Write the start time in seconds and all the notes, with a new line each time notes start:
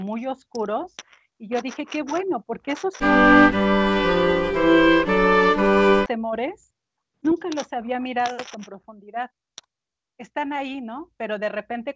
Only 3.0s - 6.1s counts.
3.00 G2 B3 D4 G4
3.51 G3 D4 G4 B4
4.02 F3
4.52 E3 E4 C5
5.04 F#3 D4 A4 D5
5.55 G3 G4 B4